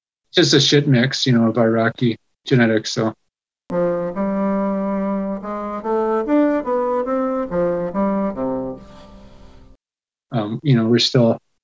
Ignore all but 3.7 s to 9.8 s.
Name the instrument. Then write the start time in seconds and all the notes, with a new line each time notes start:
bassoon
3.70 F3
4.15 G3
5.41 G#3
5.82 A3
6.25 D4
6.64 B3
7.04 C4
7.50 F3
7.93 G3
8.34 C3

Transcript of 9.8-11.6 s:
um, you know, we're still.